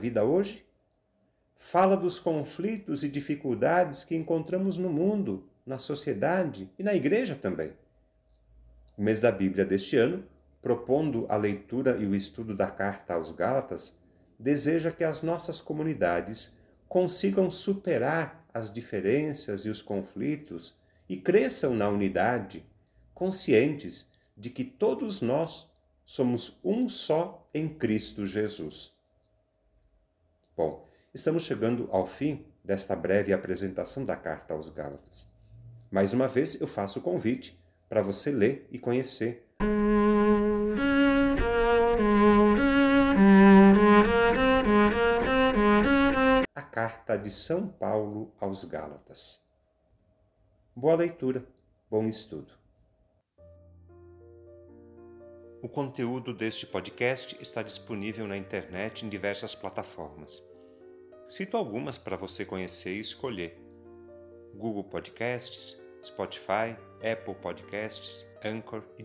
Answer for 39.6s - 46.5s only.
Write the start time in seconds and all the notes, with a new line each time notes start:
39.60 G#3
40.77 C#4
41.39 A#3
41.98 G#3
42.57 C#4
43.15 G3
43.75 G#3
44.04 A#3
44.35 C4
44.64 G#3
44.91 A#3
45.26 C4
45.54 G#3
45.84 C#4
46.13 C4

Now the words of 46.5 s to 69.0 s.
a carta de São Paulo aos Gálatas. Boa leitura, bom estudo. O conteúdo deste podcast está disponível na internet em diversas plataformas. Cito algumas para você conhecer e escolher: Google Podcasts, Spotify, Apple Podcasts, Anchor e